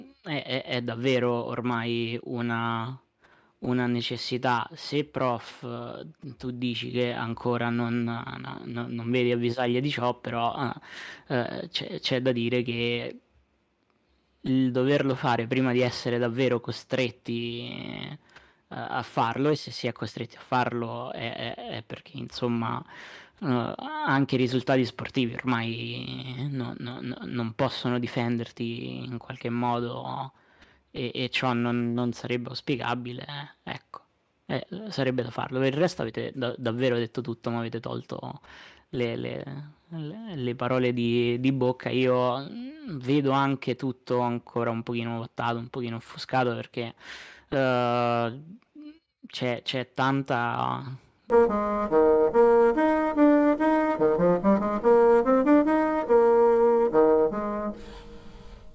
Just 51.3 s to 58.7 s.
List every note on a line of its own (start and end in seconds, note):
51.30 51.47 A#3
51.47 51.89 G#3
51.89 52.31 D#3
52.32 52.74 A#3
52.75 53.15 D#4
53.15 53.57 D4
53.59 53.98 D#4
53.98 54.17 D#3
54.17 54.38 F3
54.43 54.59 G3
54.59 54.80 G#3
54.82 55.24 A#3
55.24 55.44 C4
55.44 55.65 D4
55.65 56.06 D#4
56.07 56.90 A#3
56.92 57.30 D#3
57.30 57.72 G#3